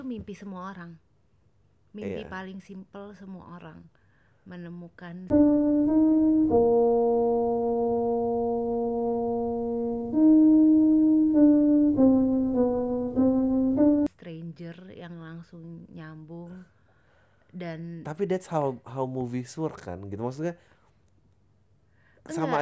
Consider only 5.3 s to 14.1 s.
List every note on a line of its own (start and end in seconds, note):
5.30 5.87 D4
5.87 6.47 D#4
6.50 10.12 A#3
10.12 11.33 D#4
11.33 11.94 D4
11.96 12.54 C4
12.54 13.15 B3
13.15 13.76 C4
13.77 14.07 D4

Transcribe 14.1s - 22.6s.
stranger yang langsung nyambung dan Tapi that's how how movies work kan, gitu maksudnya. Sama